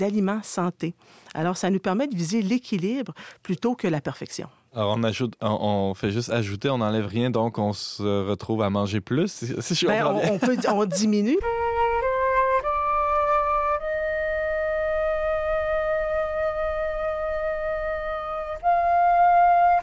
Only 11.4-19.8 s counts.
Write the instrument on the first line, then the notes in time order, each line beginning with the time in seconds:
flute
11.42 A#4
12.01 C5
12.62 D5
13.78 D#5
18.62 F5